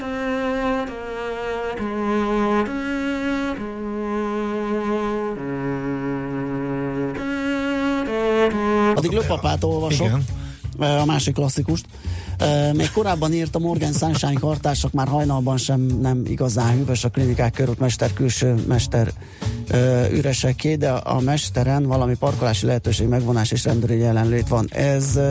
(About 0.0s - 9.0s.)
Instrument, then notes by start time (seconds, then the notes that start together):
cello
0.00 C4
0.87 A#3
1.78 G#3
2.66 C#4
3.57 G#3
5.36 C#3
7.17 C#4
8.06 A3
8.51 G#3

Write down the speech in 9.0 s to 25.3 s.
Addig Löpapát olvasok. Igen. a másik klasszikust. Még korábban írt a Morgan Sunshine kartársak, már hajnalban sem nem igazán hűvös a klinikák körút mester külső mester üreseké, de a mesteren valami parkolási lehetőség, megvonás és rendőri jelenlét van. Ez